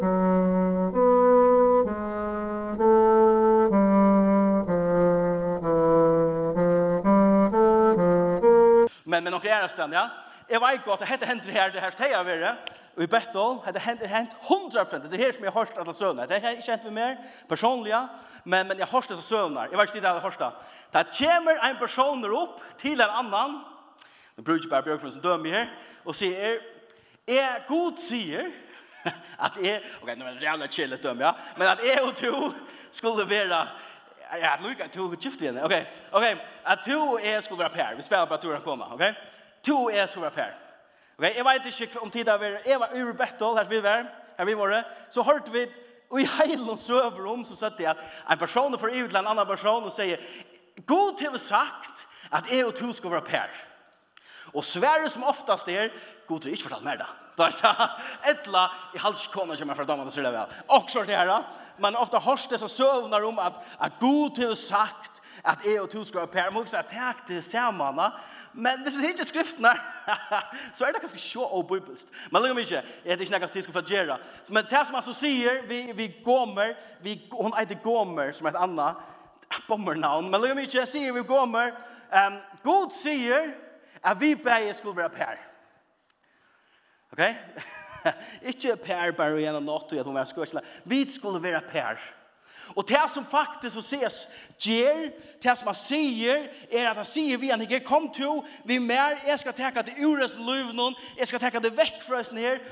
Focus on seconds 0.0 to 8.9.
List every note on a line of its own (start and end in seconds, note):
0.00 0.92 F#3
0.92 1.84 B3
1.84 2.77 G#3
2.77 3.69 A3
3.69 4.63 G3
4.66 5.60 F3
5.60 6.54 E3
6.54 7.01 F3
7.03 7.50 G3
7.50 7.95 A3
7.95 8.40 F3
8.40 8.87 A#3